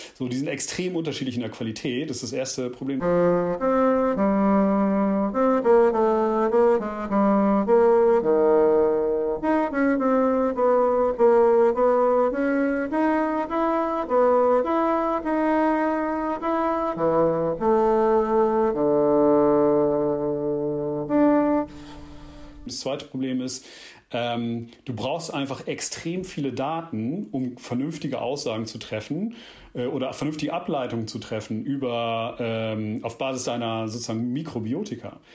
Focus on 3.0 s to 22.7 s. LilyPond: \new Staff \with { instrumentName = "bassoon" } { \time 4/4 \tempo 4 = 103 f4 c'4 g2 | c'8 ais8 a4 ais8 gis8 g4 | ais4 dis2 dis'8 cis'8 | c'4 b4 ais4 b4 |
cis'4 dis'4 e'4 b4 | e'4 dis'2 e'4 | e4 a2 d4~ | d2. d'4 | }